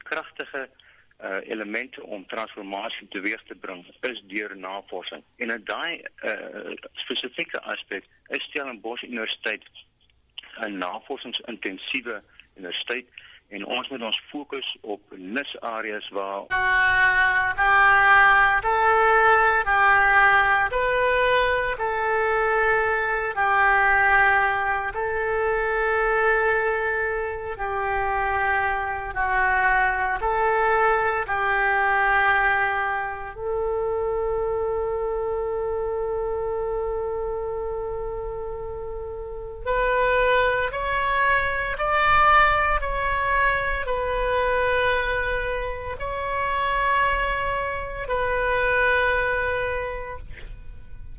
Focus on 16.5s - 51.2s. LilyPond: \new Staff \with { instrumentName = "oboe" } { \time 4/4 \tempo 4 = 57 fis'4 g'4 a'4 g'4 | b'4 a'4. g'4. | a'2~ a'8 g'4. | fis'4 a'4 g'2 |
a'1~ | a'2 b'4 cis''4 | d''4 cis''4 b'2 | cis''2 b'2 | }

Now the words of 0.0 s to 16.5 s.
kragtige uh elemente om transformasie teweeg te bring is deur navorsing. En in daai uh spesifieke aspek is Stellenbosch Universiteit 'n navorsingsintensiewe universiteit en ons moet ons fokus op nisareas waar